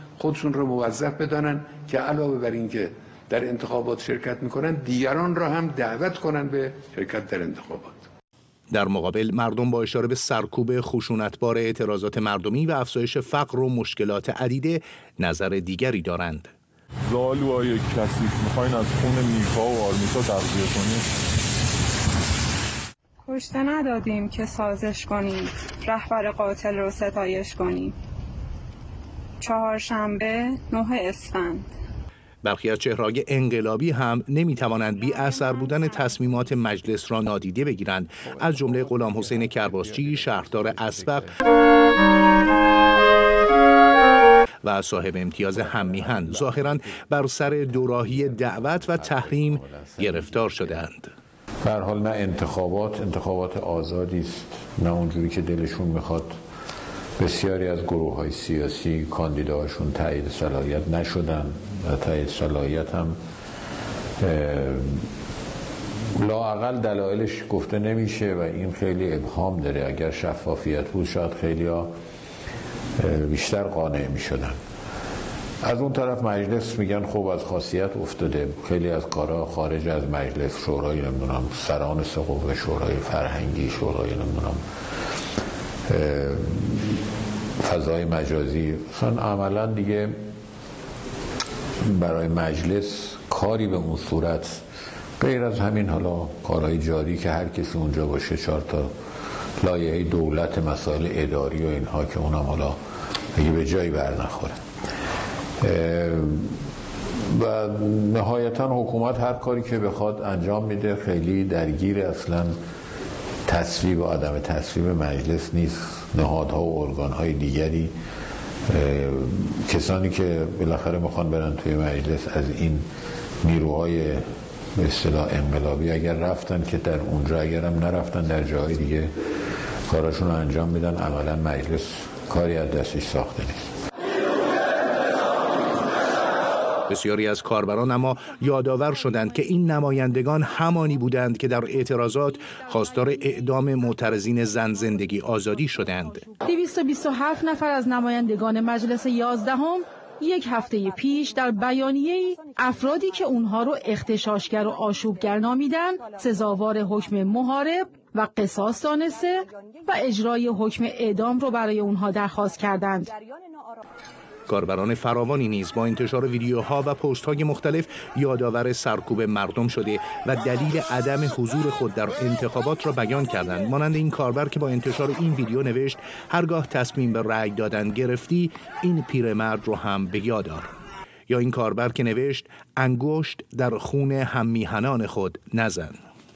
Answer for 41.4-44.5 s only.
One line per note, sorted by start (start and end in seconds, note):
41.40 41.94 A#3
41.40 41.93 D4
41.40 42.45 C#5
41.40 41.90 F5
41.93 42.45 G3
41.93 42.94 D#4
41.93 42.46 A#5
42.45 43.46 G#3
42.45 43.46 C5
42.45 42.96 G#5
42.96 43.93 G#4
42.96 43.47 D#5
43.47 43.99 C#4
43.47 44.45 C#5
43.47 43.94 F5
43.93 44.43 A#4
43.93 44.44 G5
43.99 44.20 C4
44.20 44.45 A#3